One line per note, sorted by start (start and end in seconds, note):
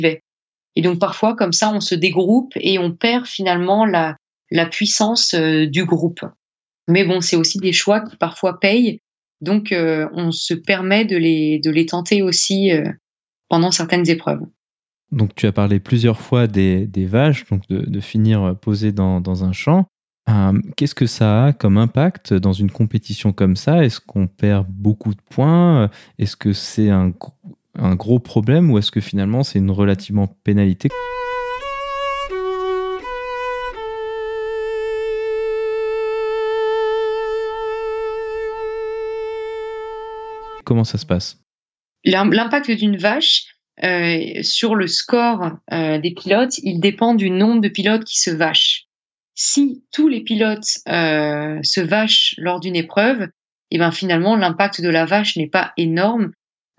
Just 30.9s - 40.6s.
30.90 31.60 B4
31.60 32.29 C#5
32.29 33.00 F#4
33.02 33.73 B4
33.74 40.61 A4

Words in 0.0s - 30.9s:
vais et donc parfois comme ça on se dégroupe et on perd finalement la la puissance du groupe mais bon c'est aussi des choix qui parfois payent. Donc euh, on se permet de les de les tenter aussi pendant certaines épreuves. Donc tu as parlé plusieurs fois des, des vaches, donc de, de finir posé dans, dans un champ. Euh, qu'est-ce que ça a comme impact dans une compétition comme ça? Est-ce qu'on perd beaucoup de points? Est-ce que c'est un, gros problème ou est-ce que finalement c'est une relativement pénalité?